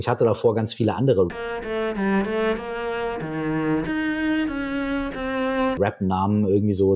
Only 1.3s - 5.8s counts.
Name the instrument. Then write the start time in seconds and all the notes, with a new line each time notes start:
cello
1.30 A#3
1.63 A3
1.95 G3
2.25 A3
2.56 A#3
3.21 D#3
3.86 D#4
4.47 C#4
5.14 C4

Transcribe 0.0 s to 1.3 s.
ich hatte davor ganz viele andere